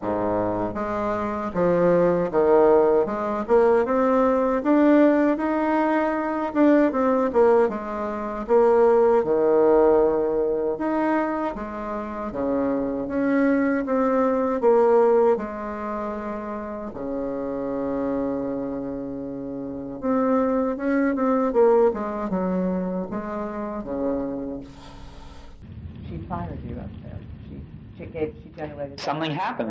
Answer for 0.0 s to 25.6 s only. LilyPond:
\new Staff \with { instrumentName = "bassoon" } { \time 4/4 \tempo 4 = 78 gis,4 gis4 f4 dis4 | gis8 ais8 c'4 d'4 dis'4~ | dis'8 d'8 c'8 ais8 gis4 ais4 | dis2 dis'4 gis4 |
cis4 cis'4 c'4 ais4 | gis2 cis2~ | cis2 c'4 cis'8 c'8 | ais8 gis8 fis4 gis4 cis4 | }